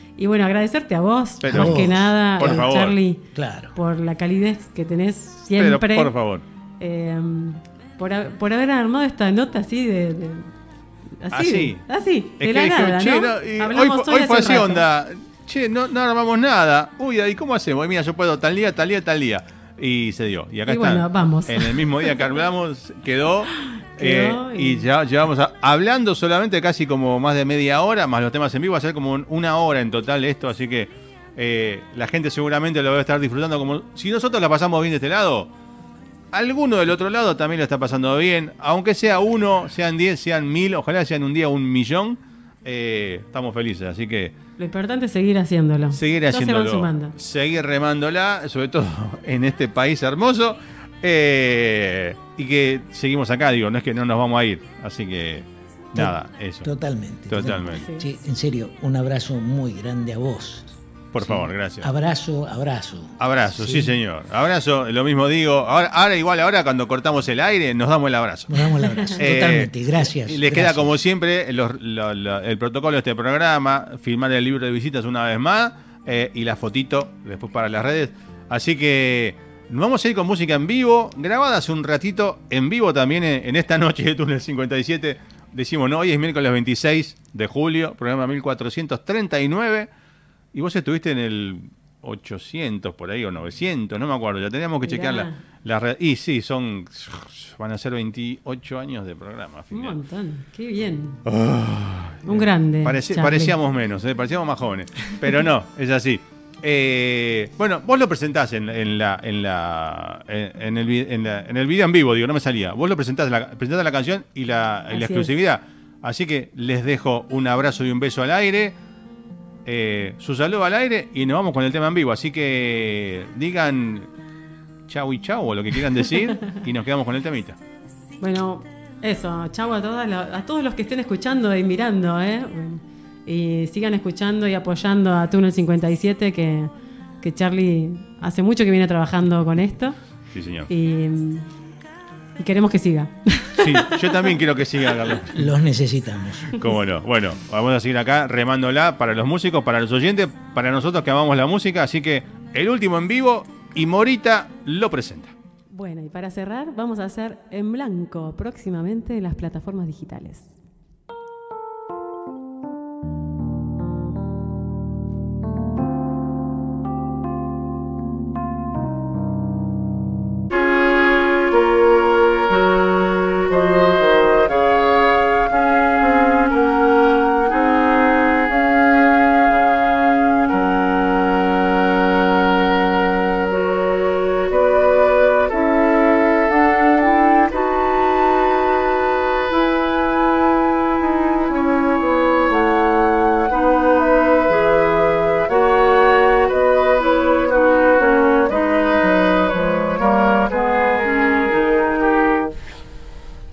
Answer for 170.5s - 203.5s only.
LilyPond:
<<
  \new Staff \with { instrumentName = "flute" } { \time 4/4 \tempo 4 = 60 cis''2. dis''4 | f''2 fis''2 | f''2 fis''2~ | fis''4 cis''4 d''4 e''4 |
fis''8 g''8 a''2 gis''4~ | gis''2 fis''4. e''8~ | e''4 fis''4 dis''8 cis''8 b'8 cis''8 | dis''4 cis''4 b'8 ais'4. | }
  \new Staff \with { instrumentName = "oboe" } { \time 4/4 gis'4 ais'2 c''4 | cis''4 gis'4 ais'4 gis'4~ | gis'2 ais'2~ | ais'2 b'4 a'4~ |
a'4 b'2.~ | b'4 cis''2 b'4~ | b'4 cis''4 b'4 fis'4 | b'4. ais'8 gis'4. g'8 | }
  \new Staff \with { instrumentName = "clarinet" } { \time 4/4 f'2 fis'2 | gis'4 cis'2 dis'4 | cis'1~ | cis'4 fis'2 e'4 |
d'8 e'8 fis'2 e'4~ | e'2. dis'4 | gis'4 fis'4. e'8 dis'8 cis'8 | dis'4 gis8 ais8 b8 cis'8 dis'4 | }
  \new Staff \with { instrumentName = "bassoon" } { \time 4/4 cis'4 ais4 fis4 f8 dis8 | cis4 cis'8 c'8 ais4 c'4 | cis'4 cis4 fis2~ | fis2 b4 cis'4 |
d'4 dis'2 e'4~ | e'8 dis'8 cis'8 b8 a4 b4 | e4 ais4 b4. ais8 | gis8 fis8 f8 g8 gis4 dis4 | }
>>